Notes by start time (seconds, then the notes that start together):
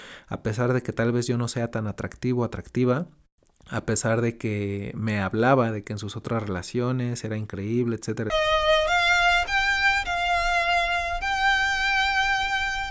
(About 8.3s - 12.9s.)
8.30 D#5
8.87 F5
9.47 G5
10.05 F5
11.21 G5